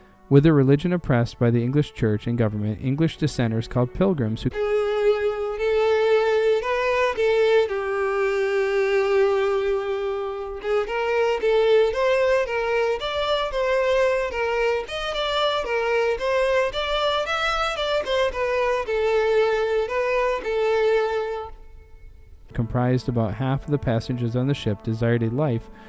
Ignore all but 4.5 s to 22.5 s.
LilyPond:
\new Staff \with { instrumentName = "violin" } { \time 4/4 \tempo 4 = 113 gis'2 a'2 | b'4 a'4 g'2~ | g'2.~ g'8 gis'8 | ais'4 a'4 c''4 ais'4 |
d''4 c''4. ais'4 dis''8 | d''4 ais'4 c''4 d''4 | e''4 d''8 c''8 b'4 a'4~ | a'4 b'4 a'2 | }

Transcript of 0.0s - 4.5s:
With their religion oppressed by the English church and government, English dissenters called pilgrims, who